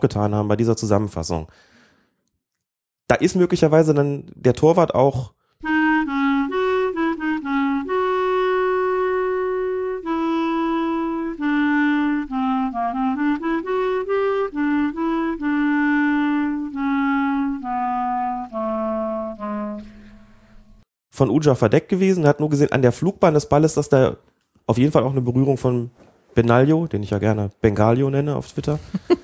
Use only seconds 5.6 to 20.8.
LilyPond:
\new Staff \with { instrumentName = "clarinet" } { \time 4/4 \tempo 4 = 135 dis'4 cis'4 fis'4 e'8 dis'8 | cis'4 fis'2.~ | fis'2 e'2~ | e'4 d'2 c'4 |
ais8 c'8 d'8 e'8 fis'4 g'4 | d'4 e'4 d'2~ | d'4 cis'2 b4~ | b4 a2 gis4 | }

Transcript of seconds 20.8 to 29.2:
von Uja verdeckt gewesen, er hat nur gesehen, an der Flugbahn des Balles, dass da auf jeden Fall auch eine Berührung von Benaglio, den ich ja gerne Bengalio nenne auf Twitter,